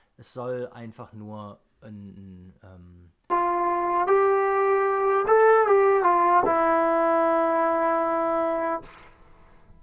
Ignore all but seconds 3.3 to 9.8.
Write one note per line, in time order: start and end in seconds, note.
3.30 4.07 F4
4.07 5.25 G4
5.27 5.66 A4
5.66 6.03 G4
6.03 6.42 F4
6.45 8.82 E4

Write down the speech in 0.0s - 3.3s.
es soll einfach nur ein, ähm,